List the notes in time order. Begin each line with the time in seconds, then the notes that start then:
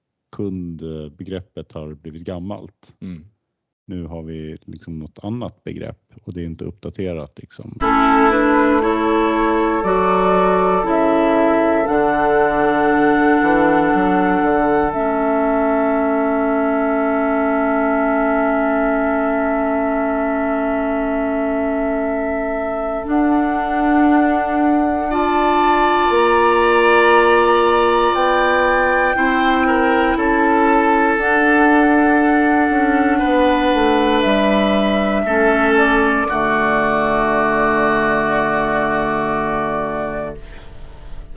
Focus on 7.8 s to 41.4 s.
7.80 A3 C#4 E4 A4
8.30 D4 B4
8.81 E4 A4 C#5
9.83 F#3 F#4 D5
10.83 C#3 E4 E5
11.85 D3 D4 F#5
13.41 E3
13.93 F#3
14.41 D3
14.92 A3 C#4 E5
23.05 D4 F#5
25.09 F4 D5 A5
26.09 A#3 A#5
28.13 B3 G5
29.15 C4 E4 C5
29.66 A#4
30.16 C#4 A4 A5
31.17 D4 F#5
32.69 C#4
33.18 B3 B4
33.73 A3
34.21 G3 E5
35.24 A3 C#4 A4
35.77 D5
36.28 D3 A3 F#4